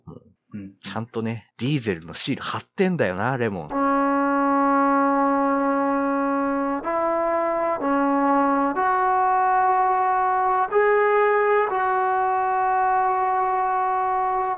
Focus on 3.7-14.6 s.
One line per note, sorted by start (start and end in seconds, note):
3.70 6.83 C#4
6.83 7.80 E4
7.80 8.75 C#4
8.75 10.69 F#4
10.71 11.68 G#4
11.69 14.58 F#4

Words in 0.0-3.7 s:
もううん。ちゃんとね、ディーゼルのシール貼ってんだよな、レモン。